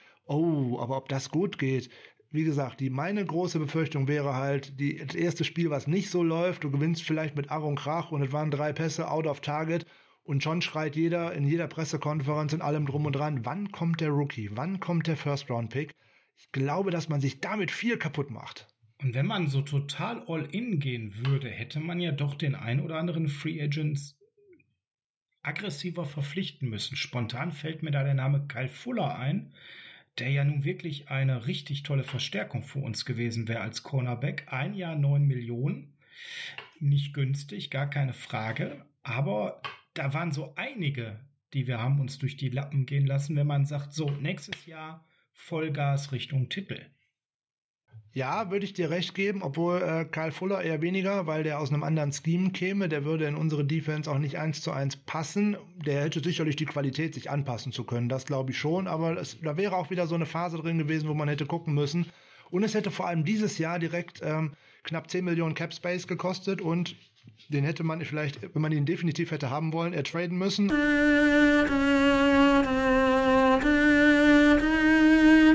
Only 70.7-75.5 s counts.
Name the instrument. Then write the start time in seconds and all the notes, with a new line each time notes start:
cello
70.70 D4
71.68 C#4
72.64 C4
73.62 D4
74.59 D#4